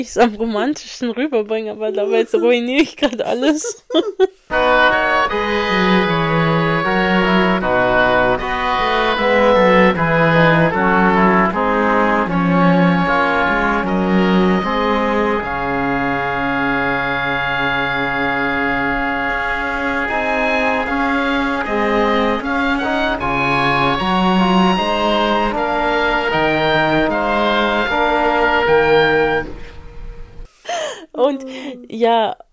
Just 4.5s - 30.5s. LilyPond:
<<
  \new Staff \with { instrumentName = "oboe" } { \time 4/4 \tempo 4 = 77 b'8 cis''8 dis''4 cis''2 | b'4 dis''4 e''4 b'4 | a'4 gis'4 cis''2 | dis''2 f''2~ |
f''1 | gis''4 f''4 dis''4 f''8 fis''8 | gis''4 ais''2 f''4 | g''4 f''2 g''4 | }
  \new Staff \with { instrumentName = "oboe" } { \time 4/4 fis'4 b'2 ais'4 | fis'4 b'4. a'8 gis'4 | fis'8 e'8 dis'4 cis'4 f'4 | ais'4 gis'2.~ |
gis'1~ | gis'1 | cis''2 c''4 ais'4~ | ais'4 c''4 ais'2 | }
  \new Staff \with { instrumentName = "trombone" } { \time 4/4 dis'4 gis'2 fis'8 e'8 | dis'4 fis'4 b4 e'8 dis'8 | cis'4 c'4 cis'2~ | cis'4 c'4 cis'2~ |
cis'1 | dis'4 cis'4 gis4 cis'8 dis'8 | f'4 fis'8 f'8 dis'4 d'4 | dis'2 d'4 ais4 | }
  \new Staff \with { instrumentName = "cello" } { \time 4/4 b8 ais8 gis8 fis8 e4 fis4 | b,4 b8 a8 gis8 fis8 e4 | fis4 gis4 f4 ais8 gis8 | fis4 gis4 cis2~ |
cis2. cis'4 | c'4 cis'4 c'4 cis'4 | cis4 fis4 gis4 ais4 | dis4 gis4 ais4 dis4 | }
>>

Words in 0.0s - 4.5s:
ich es am romantischsten rüberbringe, aber dabei ruiniere ich gerade alles.